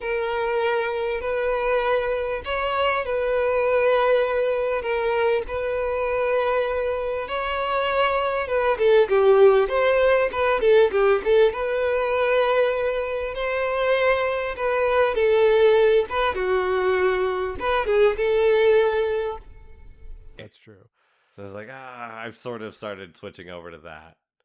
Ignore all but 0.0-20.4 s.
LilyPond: \new Staff \with { instrumentName = "violin" } { \time 4/4 \tempo 4 = 99 ais'2 b'2 | cis''4 b'2. | ais'4 b'2. | cis''2 b'8 a'8 g'4 |
c''4 b'8 a'8 g'8 a'8 b'4~ | b'2 c''2 | b'4 a'4. b'8 fis'4~ | fis'4 b'8 gis'8 a'2 | }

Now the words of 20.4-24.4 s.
that's true. So it's like ah, I've sort of started switching over to that.